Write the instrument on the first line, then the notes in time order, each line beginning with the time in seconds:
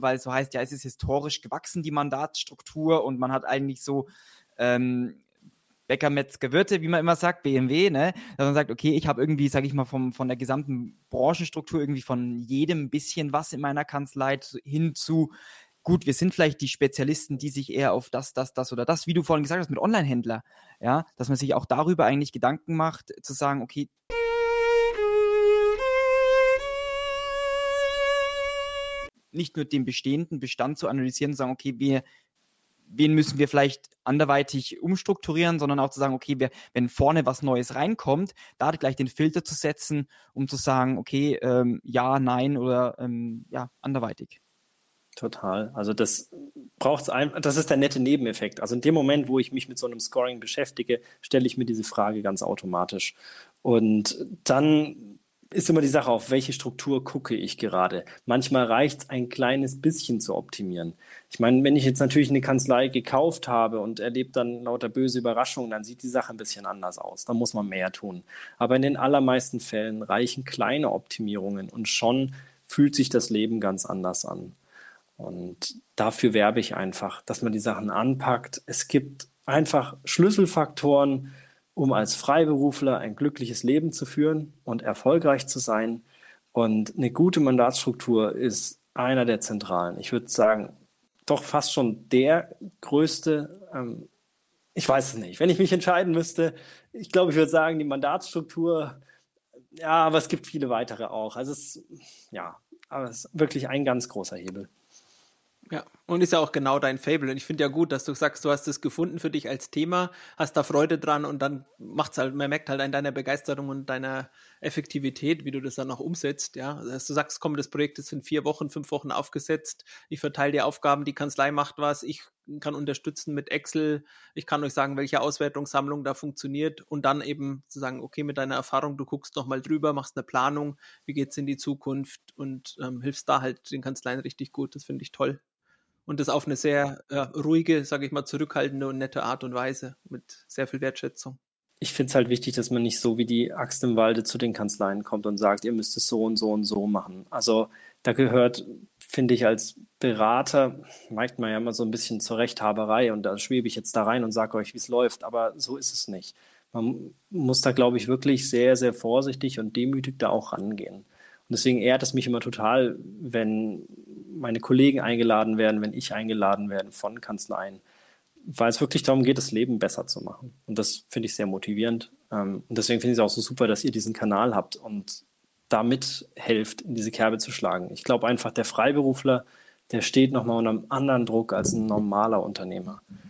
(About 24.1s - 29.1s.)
violin
24.10 A#4
24.96 G#4
25.78 C5
26.58 C#5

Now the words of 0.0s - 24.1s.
weil es so heißt, ja, es ist historisch gewachsen, die Mandatsstruktur und man hat eigentlich so ähm, Bäcker, Metzger, Wirte, wie man immer sagt, BMW, ne? Dass man sagt, okay, ich habe irgendwie, sage ich mal, vom, von der gesamten Branchenstruktur irgendwie von jedem bisschen was in meiner Kanzlei hin zu, gut, wir sind vielleicht die Spezialisten, die sich eher auf das, das, das oder das, wie du vorhin gesagt hast, mit Online-Händler, ja, dass man sich auch darüber eigentlich Gedanken macht, zu sagen, okay,